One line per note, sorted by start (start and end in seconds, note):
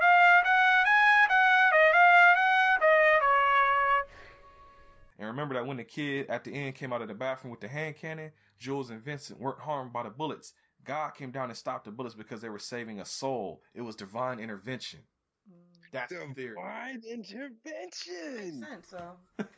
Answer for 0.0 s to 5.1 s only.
0.00 0.43 F5
0.44 0.84 F#5
0.84 1.28 G#5
1.29 1.71 F#5
1.71 1.93 D#5
1.93 2.35 F5
2.35 2.78 F#5
2.80 3.20 D#5
3.20 4.07 C#5